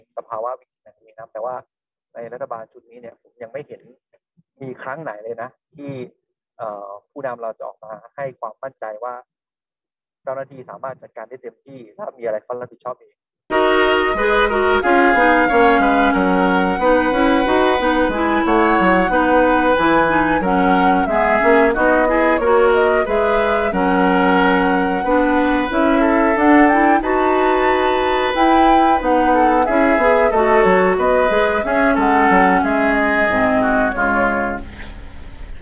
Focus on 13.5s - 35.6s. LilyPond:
<<
  \new Staff \with { instrumentName = "flute" } { \time 4/4 \tempo 4 = 91 dis''2 f''2 | fis''2. gis''8 fis''8~ | fis''4. gis''4 fis''4 e''8~ | e''8 dis''4 cis''8 dis''8 e''4 fis''8~ |
fis''2~ fis''8 e''4 fis''8 | g''8 a''2 g''4 fis''8~ | fis''8 e''4 dis''8 cis''8 dis''4 e''8 | fis''4 e''8 dis''4. cis''4 | }
  \new Staff \with { instrumentName = "oboe" } { \time 4/4 ais'4 b'8 ais'8 gis'4 cis''8 b'8 | ais'4 b'2~ b'8 cis''8~ | cis''8 b'2 ais'4 gis'8~ | gis'8 fis'8 gis'8 ais'4 b'4 ais'8~ |
ais'4. b'4. a'4~ | a'8 b'2.~ b'8 | a'8 gis'4 a'4 b'4 gis'8 | a'4 gis'4. fis'8 f'4 | }
  \new Staff \with { instrumentName = "clarinet" } { \time 4/4 fis'4 gis'8 fis'8 f'8 dis'8 cis'4~ | cis'4 dis'8 e'8 fis'8 dis'8 e'4~ | e'8 dis'4 e'8 dis'8 cis'4 b8 | cis'8 dis'8 e'8 fis'4 gis'4 cis'8~ |
cis'4. d'4 e'4 d'8 | e'8 fis'2 e'4 dis'8~ | dis'8 e'8 gis'8 fis'4. gis'8 cis'8~ | cis'2 c'4 gis4 | }
  \new Staff \with { instrumentName = "bassoon" } { \time 4/4 dis'4 gis4 cis'8 b8 ais8 gis8 | fis4 b8 cis'8 dis'8 b8 gis8 a8 | fis8 b4 e4 fis4 gis8 | ais8 b4 ais4 gis4 fis8~ |
fis4. b4 cis'4 d'8~ | d'8 dis'2 e'4 b8~ | b8 cis'8 b8 a8 fis8 b8 gis8 cis'8 | gis8 fis8 gis4 gis,4 cis4 | }
>>